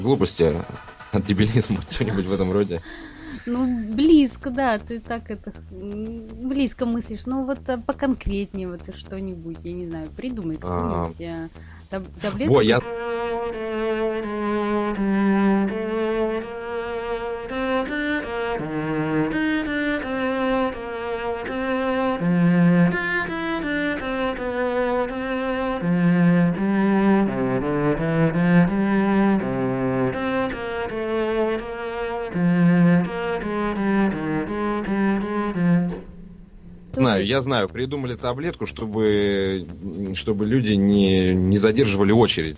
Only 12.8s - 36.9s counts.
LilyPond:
\new Staff \with { instrumentName = "cello" } { \time 4/4 \tempo 4 = 83 ais4 a4 gis4 g4 | a4 ais4. c'8 d'8 ais8 | dis4 dis'8 d'8 c'4 ais4 | c'4 f4 f'8 e'8 d'8 c'8 |
b4 c'4 f4 g4 | c8 d8 e8 f8 g4 c4 | c'8 ais8 a4 ais4 f4 | ais8 gis8 g8 dis8 gis8 g8 gis8 f8 | }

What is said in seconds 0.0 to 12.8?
глупости, от дебилизма, что-нибудь в этом роде? Ну, близко, да, ты так это близко мыслишь. Ну, вот а, поконкретнее вот что-нибудь, я не знаю, придумай. Таблетку. Во, я